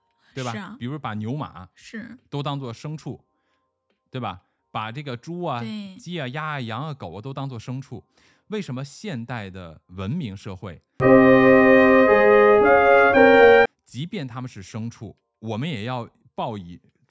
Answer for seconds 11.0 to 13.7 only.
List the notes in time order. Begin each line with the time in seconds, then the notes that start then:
11.00 C4 G4 C5 D#5
12.06 G#3 G#4
12.60 C#4 C#5 F5
13.13 C4 A#4 G5
13.39 A#3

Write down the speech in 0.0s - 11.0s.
对吧？啊比如把牛马是，都当做牲畜，对吧？把这个猪啊、鸡啊、鸭啊、羊啊、狗啊都当做牲畜。为什么现代的文明社会，